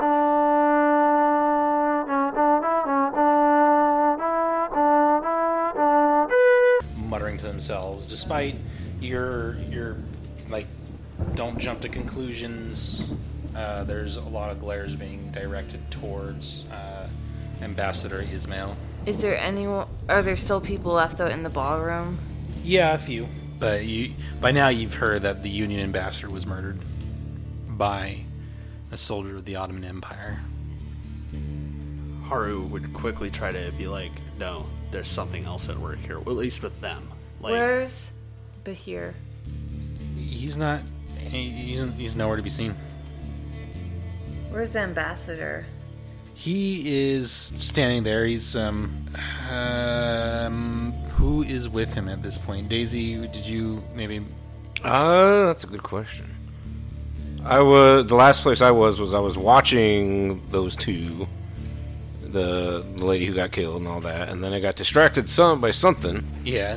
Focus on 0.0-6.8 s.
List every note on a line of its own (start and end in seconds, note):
0.00 2.06 D4
2.06 2.33 C#4
2.35 2.61 D4
2.61 2.85 E4
2.85 3.11 C#4
3.14 4.18 D4
4.18 4.70 E4
4.74 5.22 D4
5.22 5.74 E4
5.76 6.28 D4
6.29 6.80 B4